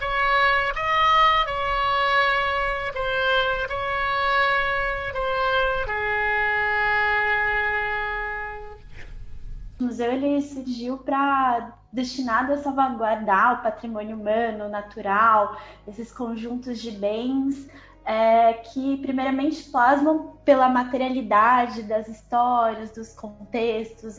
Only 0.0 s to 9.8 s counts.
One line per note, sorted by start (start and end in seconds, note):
0.00 0.73 C#5
0.75 1.46 D#5
1.46 2.92 C#5
2.94 3.68 C5
3.69 5.13 C#5
5.13 5.86 C5
5.87 8.79 G#4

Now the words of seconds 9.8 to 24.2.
museu ele surgiu para destinado a salvaguardar o patrimônio humano, natural, esses conjuntos de bens é, que primeiramente plasmam pela materialidade das histórias, dos contextos,